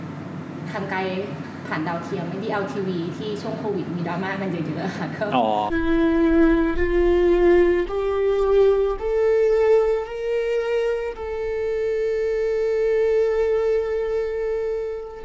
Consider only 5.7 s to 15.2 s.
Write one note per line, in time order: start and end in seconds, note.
5.70 6.77 E4
6.77 7.86 F4
7.88 8.97 G4
8.99 10.05 A4
10.05 11.14 A#4
11.15 15.24 A4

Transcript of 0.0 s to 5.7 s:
ทางไกลผ่านดาวเทียมไม่ดีเอลทีวีที่ช่วงโควิดมีดราม่ากันเยอะๆค่ะก็อ๋อ